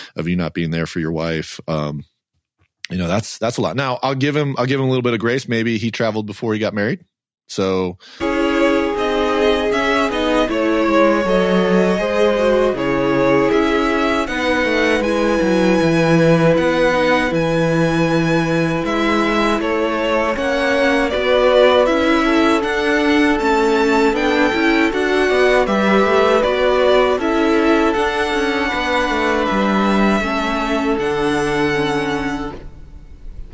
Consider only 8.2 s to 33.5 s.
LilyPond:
<<
  \new Staff \with { instrumentName = "violin" } { \time 4/4 \tempo 4 = 79 cis''4 dis''4 e''8 dis''8 cis''4 | dis''2 cis''4 e''4 | fis''4 gis''2 fis''4 | gis''2 e''4 cis''4 |
fis''4 d''4 e''4 fis''4 | a''4 g''4 fis''4 e''4 | d''4 e''4 fis''2 | e''2 fis''2 | }
  \new Staff \with { instrumentName = "violin" } { \time 4/4 gis'2. cis''4~ | cis''4 c''4 gis'2 | b'1~ | b'2. a'4 |
cis''4 b'4. a'4.~ | a'2~ a'8 d''8 b'4~ | b'4 a'2 b'4~ | b'4 a'2. | }
  \new Staff \with { instrumentName = "viola" } { \time 4/4 e'4 dis'4 cis'8 dis'8 e'4 | a'4 gis'8 fis'8 e'2 | dis'4 e'2~ e'8 dis'8 | e'1 |
cis'4 fis'4 e'4 d'4 | cis'4 d'8 e'8 fis'4 g'4 | fis'4 e'4 d'2~ | d'4 cis'4 d'4 cis'4 | }
  \new Staff \with { instrumentName = "cello" } { \time 4/4 cis'4 c'4 cis'8 b8 a8 gis8 | fis4 gis4 cis4 cis'4 | b8 a8 gis8 fis8 e4 b4 | e2 gis4 a4 |
ais4 b4 cis'4 d'4 | a4 b8 cis'8 d'8 b8 g8 a8 | b4 cis'4 d'8 cis'8 b8 a8 | g4 a4 d2 | }
>>